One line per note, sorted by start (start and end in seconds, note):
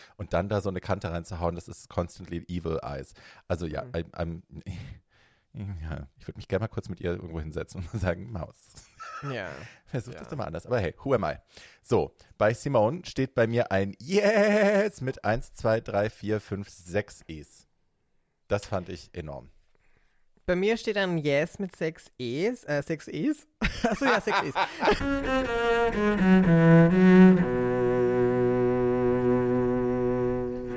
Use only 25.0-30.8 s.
25.00 25.23 C#4
25.26 25.45 C4
25.45 25.93 A#3
25.94 26.18 G#3
26.19 26.43 F#3
26.46 26.90 E3
26.90 27.38 F#3
27.42 30.76 B2